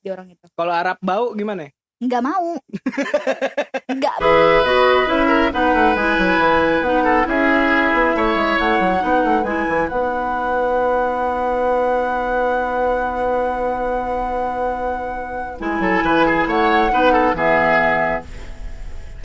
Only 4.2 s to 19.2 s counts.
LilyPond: <<
  \new Staff \with { instrumentName = "flute" } { \time 4/4 \tempo 4 = 137 e''4 dis''4 e''4 fis''4 | gis''2 fis''4 e''4~ | e''2 fis''2 | gis''4 fis''2.~ |
fis''1~ | fis''1~ | fis''2 gis''2 | fis''2 e''2 | }
  \new Staff \with { instrumentName = "oboe" } { \time 4/4 b'2~ b'8 ais'8 b'4~ | b'2~ b'8 a'8 gis'4~ | gis'4 cis''2 b'4~ | b'1~ |
b'1~ | b'1~ | b'2~ b'8 a'8 b'8 gis'8 | cis''4 b'8 a'8 gis'2 | }
  \new Staff \with { instrumentName = "clarinet" } { \time 4/4 gis'4 fis'4 e'4 dis'4 | e'2 dis'4 e'4~ | e'2. dis'4 | e'4 dis'2.~ |
dis'1~ | dis'1~ | dis'2 e'2~ | e'4 dis'4 b2 | }
  \new Staff \with { instrumentName = "bassoon" } { \time 4/4 e4 b4 cis'4 b8 a8 | gis8 fis8 e4 b4 cis'4~ | cis'8 b8 a8 gis8 a8 fis8 b8 a8 | gis8 e8 b2.~ |
b1~ | b1~ | b2 gis8 fis8 e4 | a4 b4 e2 | }
>>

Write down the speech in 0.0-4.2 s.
di orang itu. Kalau Arab bau gimana? Nggak mau nggak